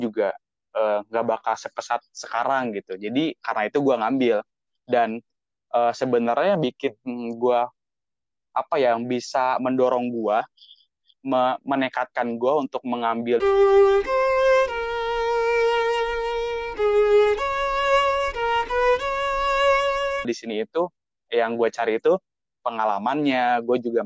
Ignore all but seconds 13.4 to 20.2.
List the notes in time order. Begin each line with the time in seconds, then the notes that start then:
13.40 G4
14.06 C5
14.67 A#4
16.77 G#4
17.37 C#5
18.34 A#4
18.68 B4
18.99 C#5